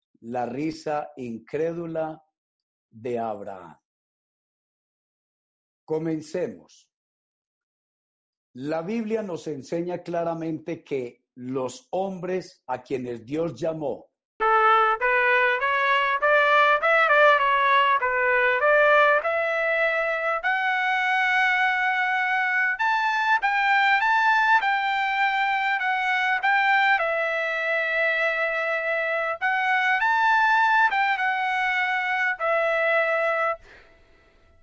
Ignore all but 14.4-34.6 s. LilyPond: \new Staff \with { instrumentName = "trumpet" } { \time 4/4 \tempo 4 = 100 a'4 b'4 cis''4 d''4 | e''8 d''8 cis''4 b'4 d''4 | e''2 fis''2~ | fis''2 a''4 g''4 |
a''4 g''2 fis''4 | g''4 e''2.~ | e''4 fis''4 a''4. g''8 | fis''2 e''2 | }